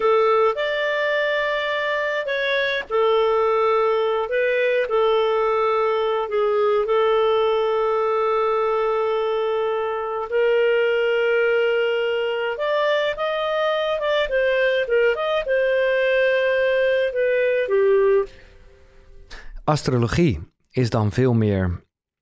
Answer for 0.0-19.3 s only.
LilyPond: \new Staff \with { instrumentName = "clarinet" } { \time 4/4 \tempo 4 = 105 a'4 d''2. | cis''4 a'2~ a'8 b'8~ | b'8 a'2~ a'8 gis'4 | a'1~ |
a'2 ais'2~ | ais'2 d''4 dis''4~ | dis''8 d''8 c''4 ais'8 dis''8 c''4~ | c''2 b'4 g'4 | }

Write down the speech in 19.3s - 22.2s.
astrologie is dan veel meer